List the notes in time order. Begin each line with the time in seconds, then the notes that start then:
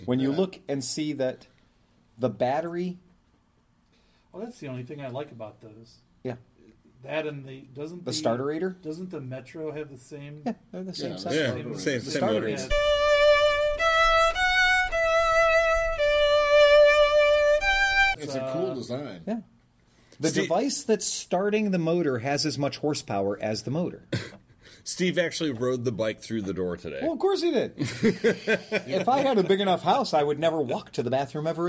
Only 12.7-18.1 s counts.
12.70 D5
13.78 E5
14.34 F#5
14.91 E5
15.98 D5
17.60 G5